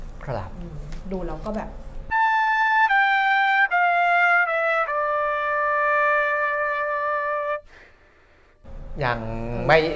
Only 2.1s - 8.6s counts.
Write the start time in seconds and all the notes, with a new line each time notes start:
2.10 A5
2.89 G5
3.70 F5
4.46 E5
4.87 D5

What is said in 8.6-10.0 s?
ยังไม่